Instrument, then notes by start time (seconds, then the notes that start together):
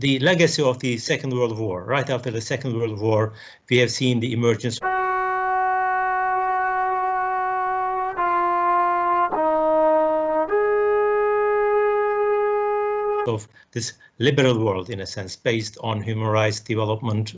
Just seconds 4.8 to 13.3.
trombone
4.82 F#4
8.17 F4
9.34 D#4
10.48 G#4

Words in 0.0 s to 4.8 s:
the legacy of the Second World War. Right after the Second World War, we have seen the emergence